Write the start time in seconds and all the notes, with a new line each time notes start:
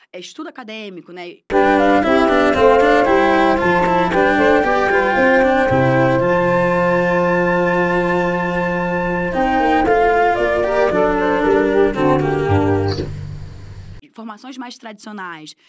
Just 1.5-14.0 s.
1.50 G3 D4 B4 G5
1.78 F5
2.03 C4 E4 G4 E5
2.28 B3 D4
2.54 A3 C4 C5 F5
2.80 D4
3.05 G3 E4 G5
3.57 F3 F4 A5
3.86 E4
4.10 G3 D4 B4 G5
4.37 A3 C5
4.63 B3 G4 D5
4.88 G3 F4 B4
5.14 C4 C5
5.42 D4
5.69 C3 E4
6.19 F3 F4 A5
9.32 C4 D#4 G5
9.60 A#3
9.83 A3 F4 F5
10.35 A#3 D5
10.63 G4 A#4
10.90 F#3 D4 A4
11.20 C5
11.41 G3 A#4
11.69 G4
11.93 D3 C4 F#4 A4
12.19 A#3 G4
12.45 G2 D4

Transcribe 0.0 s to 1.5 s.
é, estudo acadêmico, né?